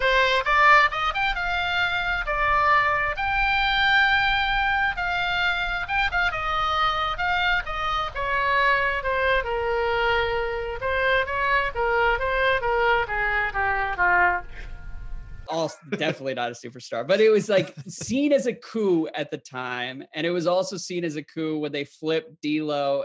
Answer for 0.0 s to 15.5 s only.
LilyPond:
\new Staff \with { instrumentName = "oboe" } { \time 4/4 \tempo 4 = 133 c''4 d''4 dis''8 g''8 f''4~ | f''4 d''2 g''4~ | g''2. f''4~ | f''4 g''8 f''8 dis''2 |
f''4 dis''4 cis''2 | c''4 ais'2. | c''4 cis''4 ais'4 c''4 | ais'4 gis'4 g'4 f'4 | }